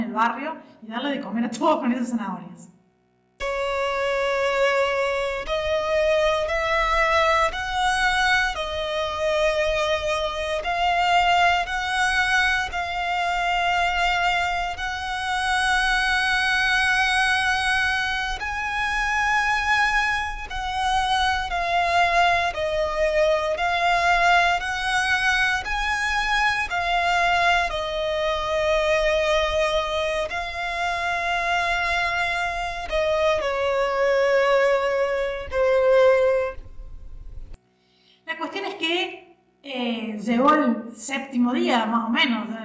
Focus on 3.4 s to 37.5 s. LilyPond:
\new Staff \with { instrumentName = "violin" } { \time 4/4 \tempo 4 = 58 cis''2 dis''4 e''4 | fis''4 dis''2 f''4 | fis''4 f''2 fis''4~ | fis''2~ fis''8 gis''4.~ |
gis''8 fis''4 f''4 dis''4 f''8~ | f''8 fis''4 gis''4 f''4 dis''8~ | dis''2 f''2~ | f''8 dis''8 cis''2 c''4 | }